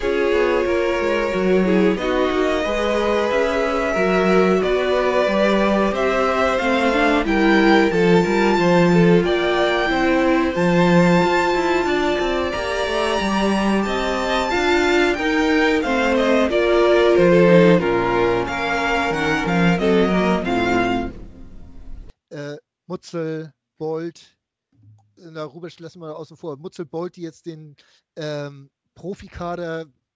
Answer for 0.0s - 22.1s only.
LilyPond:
<<
  \new Staff \with { instrumentName = "violin" } { \time 4/4 \tempo 4 = 91 cis''2. dis''4~ | dis''4 e''2 d''4~ | d''4 e''4 f''4 g''4 | a''2 g''2 |
a''2. ais''4~ | ais''4 a''2 g''4 | f''8 dis''8 d''4 c''4 ais'4 | f''4 fis''8 f''8 dis''4 f''4 | }
  \new Staff \with { instrumentName = "violin" } { \time 4/4 gis'4 ais'4. gis'8 fis'4 | b'2 ais'4 b'4~ | b'4 c''2 ais'4 | a'8 ais'8 c''8 a'8 d''4 c''4~ |
c''2 d''2~ | d''4 dis''4 f''4 ais'4 | c''4 ais'4~ ais'16 a'8. f'4 | ais'2 a'8 ais'8 f'4 | }
  \new Staff \with { instrumentName = "viola" } { \time 4/4 f'2 fis'8 e'8 dis'4 | gis'2 fis'2 | g'2 c'8 d'8 e'4 | f'2. e'4 |
f'2. g'4~ | g'2 f'4 dis'4 | c'4 f'4. dis'8 cis'4~ | cis'2 c'8 ais8 c'4 | }
  \new Staff \with { instrumentName = "cello" } { \time 4/4 cis'8 b8 ais8 gis8 fis4 b8 ais8 | gis4 cis'4 fis4 b4 | g4 c'4 a4 g4 | f8 g8 f4 ais4 c'4 |
f4 f'8 e'8 d'8 c'8 ais8 a8 | g4 c'4 d'4 dis'4 | a4 ais4 f4 ais,4 | ais4 dis8 f8 fis4 a,4 | }
>>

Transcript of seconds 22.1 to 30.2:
äh, Mutzel, Bolt, na, Rubisch lassen wir außen vor, Mutzel, Bolt, die jetzt den ähm, Profikader